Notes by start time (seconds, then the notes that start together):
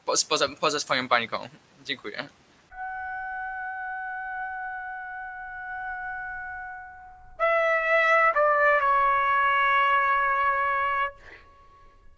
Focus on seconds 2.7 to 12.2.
2.70 F#5
7.39 E5
8.35 D5
8.80 C#5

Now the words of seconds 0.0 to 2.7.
poza, poza swoją bańką. Dziękuję.